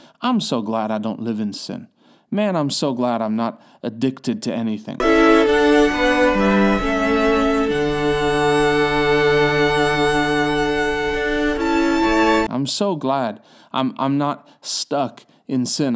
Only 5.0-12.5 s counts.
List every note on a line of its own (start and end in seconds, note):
5.00 5.46 C#4
5.00 5.47 E4
5.00 5.91 A4
5.00 5.44 E5
5.46 5.91 D4
5.46 6.79 D4
5.46 6.37 F#5
5.92 6.33 B3
5.92 6.81 B4
6.33 6.77 G3
6.33 7.69 E5
6.79 7.70 A3
6.79 7.68 C#4
6.79 12.00 A4
7.68 11.14 D3
7.68 11.56 D4
7.68 11.58 F#5
11.14 11.56 D4
11.56 12.00 C#4
11.56 12.47 E4
11.56 12.47 A5
12.00 12.47 A3
12.00 12.45 C#5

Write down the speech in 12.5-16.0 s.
I'm so glad I'm, I'm not stuck in sin.